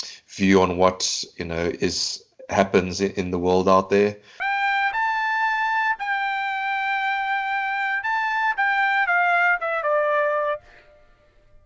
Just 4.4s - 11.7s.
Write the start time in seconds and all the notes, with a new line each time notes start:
4.40 G5
4.92 A5
5.99 G5
8.03 A5
8.57 G5
9.06 F5
9.60 E5
9.83 D5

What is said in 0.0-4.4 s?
view on what you know is happens in, the world out there.